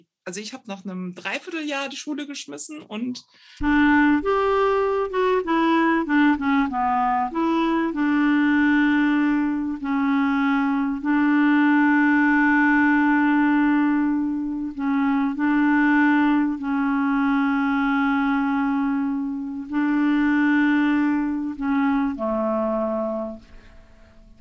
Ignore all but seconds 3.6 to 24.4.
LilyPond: \new Staff \with { instrumentName = "clarinet" } { \time 4/4 \tempo 4 = 97 d'4 g'4. fis'8 e'4 | d'8 cis'8 b4 e'4 d'4~ | d'2 cis'2 | d'1~ |
d'2 cis'4 d'4~ | d'4 cis'2.~ | cis'2 d'2~ | d'4 cis'4 a2 | }